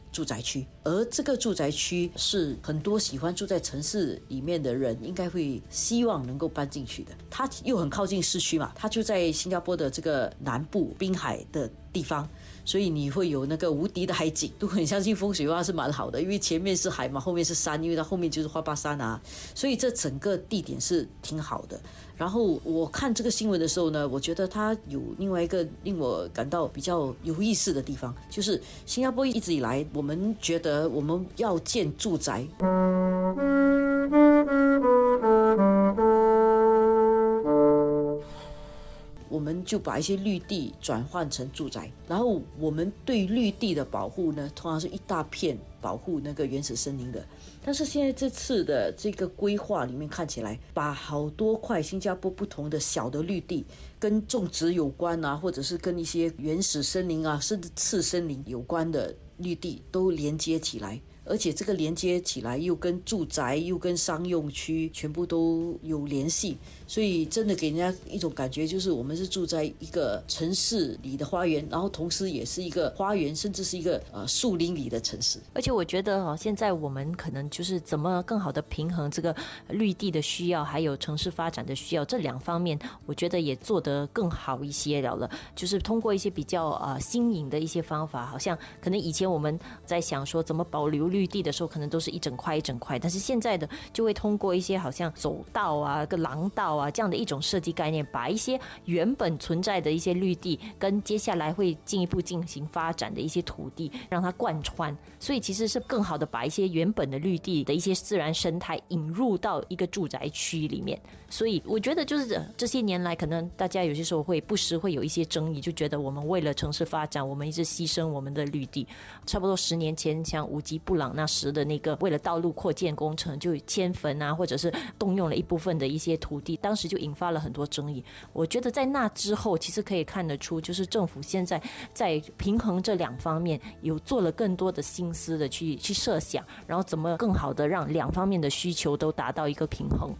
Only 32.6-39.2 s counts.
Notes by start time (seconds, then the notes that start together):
32.60 F#3
33.34 C#4
34.10 D4
34.45 C#4
34.80 B3
35.21 A3
35.56 G3
35.95 A3
37.42 D3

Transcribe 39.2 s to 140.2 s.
我们就把一些绿地转换成住宅，然后我们对绿地的保护呢，通常是一大片保护那个原始森林的。但是现在这次的这个规划里面看起来，把好多块新加坡不同的小的绿地，跟种植有关啊，或者是跟一些原始森林啊，甚至次森林有关的绿地都连接起来。而且这个连接起来又跟住宅又跟商用区全部都有联系，所以真的给人家一种感觉，就是我们是住在一个城市里的花园，然后同时也是一个花园，甚至是一个呃树林里的城市。而且我觉得哈，现在我们可能就是怎么更好的平衡这个绿地的需要，还有城市发展的需要这两方面，我觉得也做得更好一些了了。就是通过一些比较呃新颖的一些方法，好像可能以前我们在想说怎么保留绿。绿地的时候，可能都是一整块一整块，但是现在的就会通过一些好像走道啊、个廊道啊这样的一种设计概念，把一些原本存在的一些绿地跟接下来会进一步进行发展的一些土地，让它贯穿，所以其实是更好的把一些原本的绿地的一些自然生态引入到一个住宅区里面。所以我觉得就是这些年来，可能大家有些时候会不时会有一些争议，就觉得我们为了城市发展，我们一直牺牲我们的绿地。差不多十年前，像五级不朗。那时的那个为了道路扩建工程，就迁坟啊，或者是动用了一部分的一些土地，当时就引发了很多争议。我觉得在那之后，其实可以看得出，就是政府现在在平衡这两方面，有做了更多的心思的去去设想，然后怎么更好的让两方面的需求都达到一个平衡。